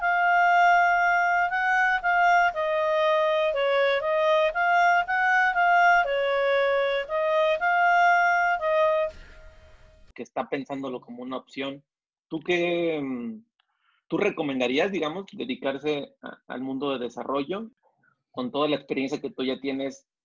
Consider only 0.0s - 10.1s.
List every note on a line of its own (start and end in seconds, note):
0.00 1.49 F5
1.49 2.00 F#5
2.02 2.52 F5
2.53 3.53 D#5
3.53 4.01 C#5
4.01 4.51 D#5
4.53 5.04 F5
5.06 5.54 F#5
5.54 6.04 F5
6.04 7.05 C#5
7.08 7.58 D#5
7.59 8.59 F5
8.59 9.09 D#5